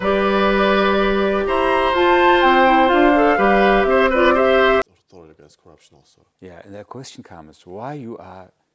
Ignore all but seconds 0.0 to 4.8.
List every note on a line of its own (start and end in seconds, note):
0.00 1.45 G3
0.00 1.95 G4
0.00 1.44 B4
0.00 1.46 D5
1.46 1.92 E4
1.46 3.37 C5
1.46 1.94 A#5
1.92 2.40 F4
1.92 2.66 F4
1.92 2.41 A5
2.41 2.91 C4
2.41 2.88 G5
2.66 2.87 E4
2.87 3.38 D4
2.87 3.11 F4
2.87 3.83 F5
3.15 3.38 A4
3.37 3.84 G3
3.37 4.10 G4
3.37 3.85 B4
3.83 4.81 C4
3.83 4.07 E5
3.89 4.10 C5
4.10 4.35 F4
4.10 4.34 B4
4.10 4.37 D5
4.34 4.82 G4
4.34 4.82 C5
4.34 4.82 E5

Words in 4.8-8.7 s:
Authority Against Corruption also. Yeah, and the question comes: Why you are